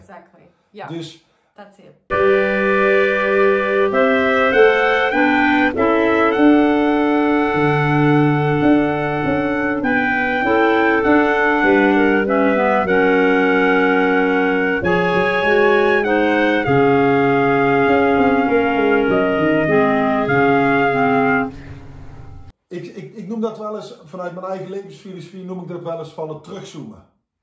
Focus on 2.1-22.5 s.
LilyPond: <<
  \new Staff \with { instrumentName = "trumpet" } { \time 4/4 \tempo 4 = 99 d''2. e''4 | fis''4 g''4 e''4 fis''4~ | fis''1~ | fis''8. g''2 fis''4~ fis''16~ |
fis''8. e''4 fis''2~ fis''16~ | fis''4 gis''2 fis''4 | f''1 | dis''2 f''2 | }
  \new Staff \with { instrumentName = "clarinet" } { \time 4/4 b'2. c''4~ | c''4 b'4 a'2~ | a'1~ | a'8. b'4 a'2 b'16~ |
b'16 ais'8 b'4 ais'2~ ais'16~ | ais'4 cis''2 c''4 | gis'2. ais'4~ | ais'4 gis'2. | }
  \new Staff \with { instrumentName = "clarinet" } { \time 4/4 g'1 | a'4 d'4 e'4 d'4~ | d'1~ | d'4.~ d'16 e'4 d'4~ d'16~ |
d'8. cis'8 b8 cis'2~ cis'16~ | cis'4 gis'4 fis'4 dis'4 | cis'1~ | cis'4 c'4 cis'4 c'4 | }
  \new Staff \with { instrumentName = "tuba" } { \time 4/4 g2. c'4 | a4 b4 cis'4 d'4~ | d'4 d4.~ d16 d'4 cis'16~ | cis'8. b4 cis'4 d'4 g16~ |
g4.~ g16 fis2~ fis16~ | fis4 f8 fis8 gis2 | cis2 cis'8 c'8 ais8 gis8 | fis8 dis8 gis4 cis2 | }
>>